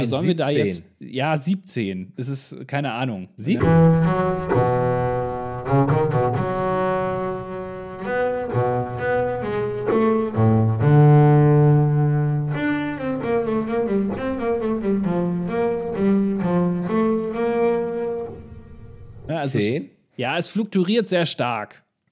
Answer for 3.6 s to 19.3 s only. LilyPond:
\new Staff \with { instrumentName = "double bass" } { \time 4/4 \tempo 4 = 131 e4 fis4 b,2~ | b,8 cis8 dis8 b,8 fis2~ | fis4.~ fis16 b4 b,4 b16~ | b8. gis4 a4 a,4 d16~ |
d2.~ d8 d'8~ | d'8 c'8 ais8 a8 ais8 g8 c'8 ais8 | a8 g8 f4 ais4 g4 | f4 a4 ais2 | }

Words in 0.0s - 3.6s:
Nein, Sollen 17. wir da jetzt. Ja, 17. Es ist keine Ahnung. 17?